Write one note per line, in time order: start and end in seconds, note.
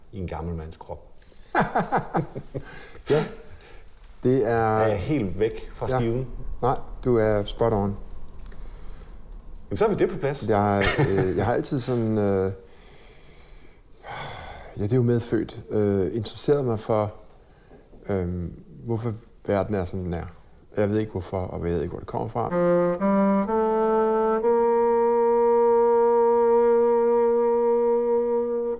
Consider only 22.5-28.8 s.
22.50 22.97 F3
22.99 23.46 G3
23.46 24.41 A3
24.41 28.76 A#3